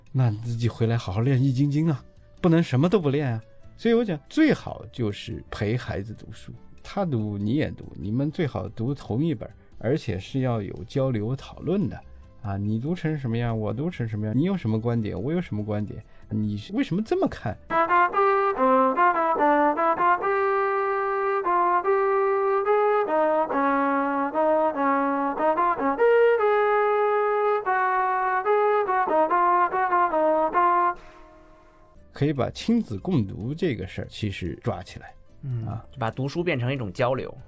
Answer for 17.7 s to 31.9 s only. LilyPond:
\new Staff \with { instrumentName = "trombone" } { \time 4/4 \tempo 4 = 145 e'8 f'8 g'4 c'4 f'8 e'8 | d'4 e'8 f'8 g'2~ | g'4 f'4 g'2 | gis'4 dis'4 cis'2 |
dis'4 cis'4. dis'8 f'8 cis'8 | ais'4 gis'2. | fis'2 gis'4 fis'8 dis'8 | f'4 fis'8 f'8 dis'4 f'4 | }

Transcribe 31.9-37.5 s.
可以把亲子共读这个事儿其实抓起来，嗯啊，就把读书变成一种交流。